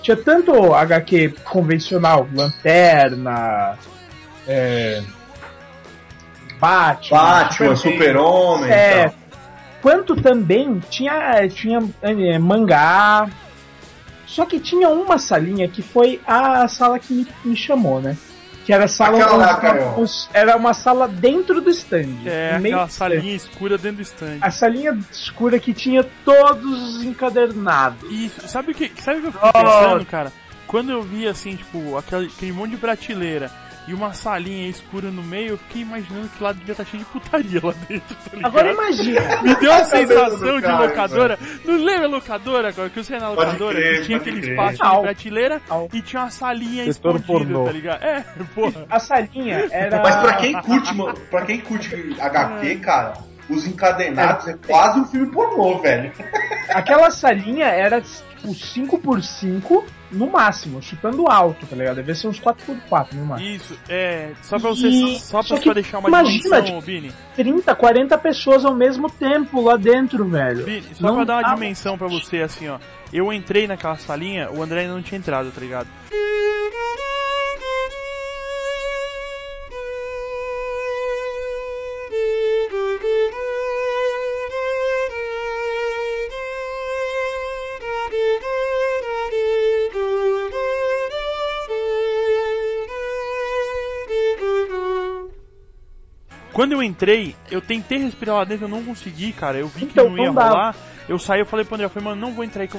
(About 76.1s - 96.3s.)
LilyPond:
\new Staff \with { instrumentName = "violin" } { \time 4/4 \tempo 4 = 100 gis'4 ais'8 cis''4 c''8 cis''4~ | cis''2 b'2~ | b'2 a'4 g'8 a'8 | b'2 c''4 ais'4~ |
ais'4 c''2~ c''8 ais'8 | a'8 c''4 ais'8 a'4 g'4 | c''4 d''4 a'2 | b'2 a'8 g'8 fis'4 | }